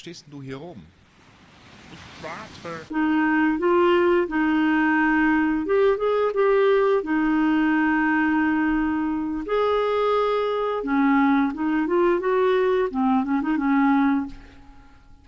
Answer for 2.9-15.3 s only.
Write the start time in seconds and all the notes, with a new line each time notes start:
2.90 D#4
3.58 F4
4.28 D#4
5.65 G4
5.97 G#4
6.34 G4
7.03 D#4
9.45 G#4
10.83 C#4
11.53 D#4
11.87 F4
12.19 F#4
12.90 C4
13.24 C#4
13.41 D#4
13.57 C#4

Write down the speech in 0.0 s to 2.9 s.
stehst denn du hier rum? Ich warte